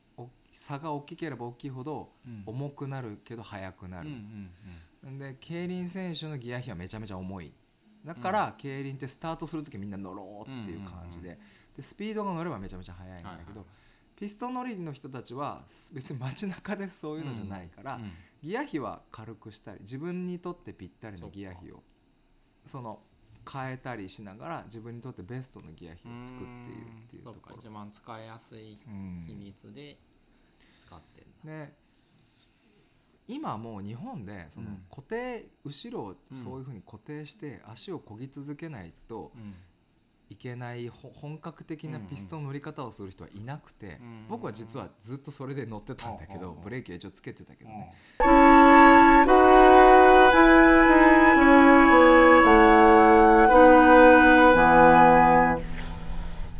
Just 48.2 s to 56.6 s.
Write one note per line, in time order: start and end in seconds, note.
48.20 49.26 C#4
48.20 49.24 E4
48.20 49.26 C#5
48.20 49.25 A5
49.24 50.31 D#4
49.24 50.29 F#4
49.24 51.37 B4
49.24 50.31 F#5
50.31 53.48 E4
50.31 50.86 E4
50.31 52.41 G#5
50.87 51.35 D#4
51.35 51.88 C#4
51.35 53.48 C#5
51.89 52.42 B3
52.44 53.49 A3
52.44 54.53 F#5
53.48 54.54 B3
53.48 54.54 D#4
53.48 55.59 B4
54.53 55.59 E3
54.53 55.59 B3
54.53 55.58 G#5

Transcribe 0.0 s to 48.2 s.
お差が大きければ大きいほどうん。重くなるけど速くなる、ん。で競輪選手のギア比はめちゃめちゃ重いだから、競輪ってスタートする時みんな乗ろうっていう感じで,、でスピードが乗ればめちゃめちゃ速いんだけど、ピストン乗りの人たちは別に街中でそういうのじゃないから、うんギア比は軽くしたり自分にとってぴったりのギア比をその変えたりしながら自分にとってベストのギア比を作っているっていうところ。一番使いやすいうん比率で使ってんだ、で今もう日本でそのうん。固定後ろをそういうふうに固定して足を漕ぎ続けないとうん。いけないほ本格的なピストン乗り方をする人はいなくてうん僕は実はずっとそれで乗ってたんだけどうんブレーキは一応つけてたけどね